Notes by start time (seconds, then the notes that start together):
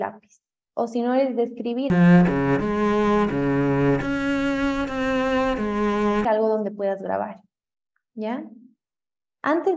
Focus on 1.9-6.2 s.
1.90 F3
2.28 C#3
2.59 G#3
3.30 C#3
4.01 C#4
4.87 C4
5.57 G#3